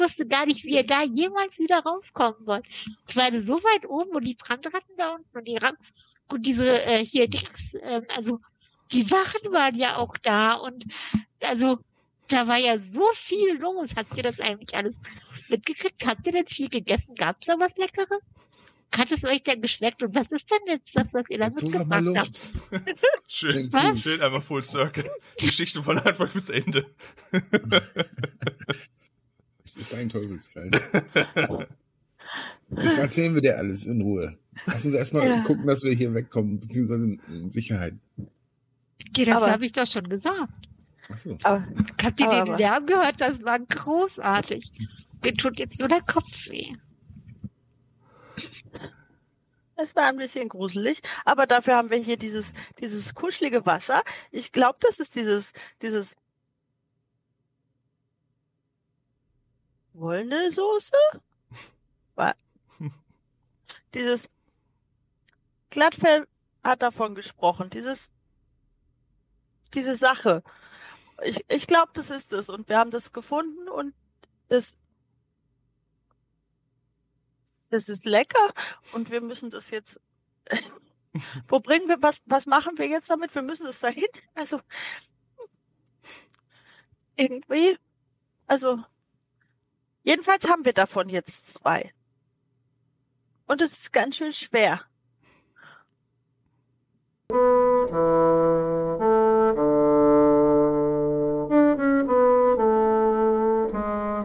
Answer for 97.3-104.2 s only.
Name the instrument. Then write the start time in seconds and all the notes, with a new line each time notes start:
bassoon
97.30 B3
97.91 E3
98.98 A3
99.54 D3
101.48 D4
101.76 C#4
102.07 B3
102.56 A3
103.72 G#3